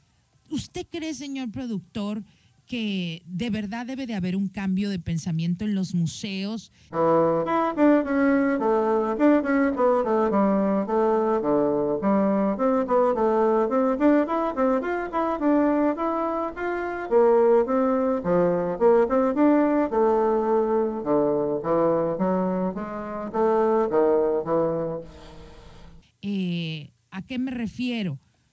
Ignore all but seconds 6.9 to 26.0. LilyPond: \new Staff \with { instrumentName = "bassoon" } { \time 4/4 \tempo 4 = 106 e4 e'8 d'8 cis'4 a4 | d'8 cis'8 b8 a8 g4 a4 | d4 g4 c'8 b8 a4 | c'8 d'8 e'8 c'8 f'8 e'8 d'4 |
e'4 f'4 ais4 c'4 | f4 ais8 c'8 d'4 a4~ | a4 d4 e4 fis4 | gis4 a4 dis4 e4 | }